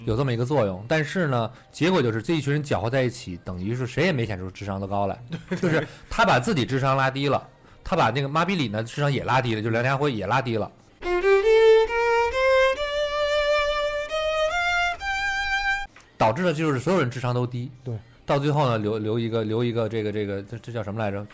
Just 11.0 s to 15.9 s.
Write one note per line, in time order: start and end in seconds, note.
11.03 11.22 F4
11.22 11.42 G4
11.42 11.86 A4
11.87 12.31 A#4
12.31 12.75 C5
12.76 14.08 D5
14.09 14.50 D#5
14.50 14.94 F5
14.99 15.86 G5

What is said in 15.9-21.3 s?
导致了就是所有人智商都低。对，到最后呢，留留一个留一个这个这个这这叫什么来着？